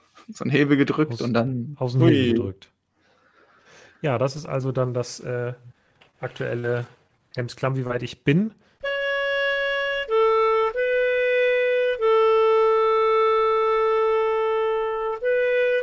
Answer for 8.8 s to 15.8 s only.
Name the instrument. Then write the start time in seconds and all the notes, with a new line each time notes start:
clarinet
8.83 C#5
10.08 A4
10.74 B4
11.98 A4
15.21 B4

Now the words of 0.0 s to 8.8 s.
so einen Hebel gedrückt aus, und dann. Aus dem Hebel gedrückt. Ja, das ist also dann das äh, aktuelle Hemsklamm, wie weit ich bin.